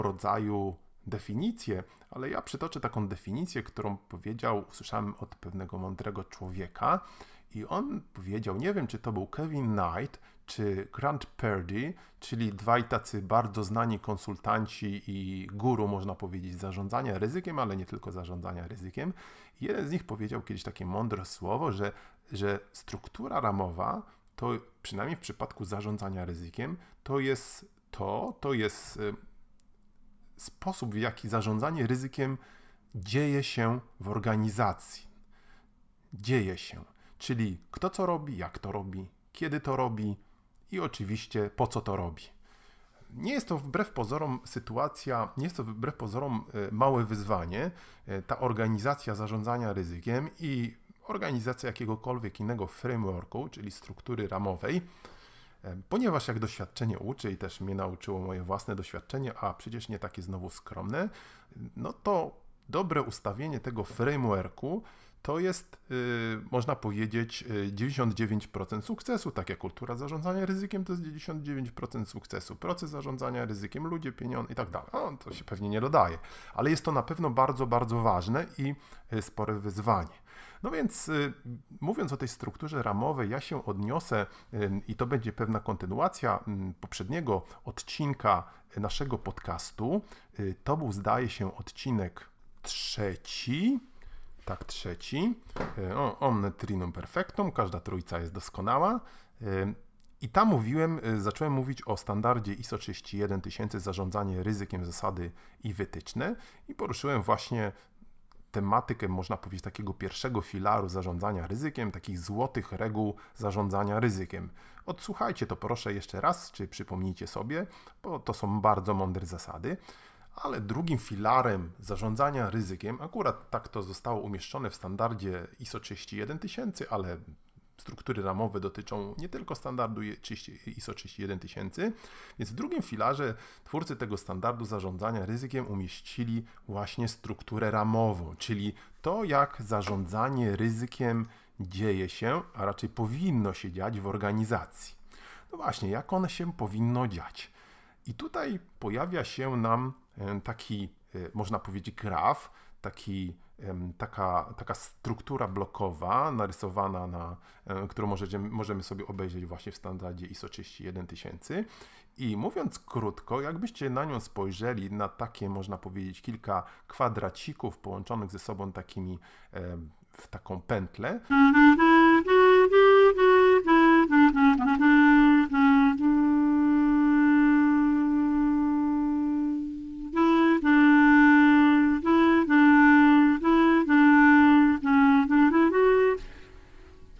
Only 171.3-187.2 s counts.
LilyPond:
\new Staff \with { instrumentName = "clarinet" } { \time 4/4 \tempo 4 = 129 cis'8 d'8 e'4 fis'4 g'4 | fis'4 e'4 d'8 cis'8 b16 cis'16 d'8~ | d'4 cis'4 d'2~ | d'1~ |
d'2. e'4 | d'2. e'4 | d'2 e'4 d'4~ | d'4 cis'4 d'8 e'8 fis'4 | }